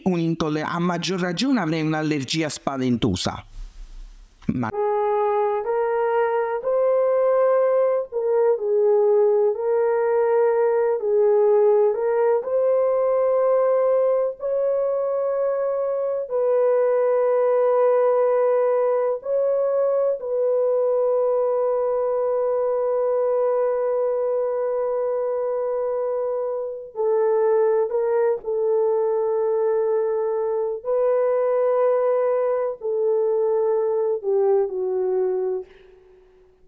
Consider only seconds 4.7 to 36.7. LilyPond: \new Staff \with { instrumentName = "horn" } { \time 4/4 \tempo 4 = 62 gis'4 ais'4 c''4. ais'8 | gis'4 ais'4. gis'4 ais'8 | c''2 cis''2 | b'2. cis''4 |
b'1~ | b'2. a'4 | ais'8 a'2~ a'8 b'4~ | b'4 a'4. g'8 fis'4 | }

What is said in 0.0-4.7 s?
un'intolleranza, a maggior ragione avrei un'allergia spaventosa. Ma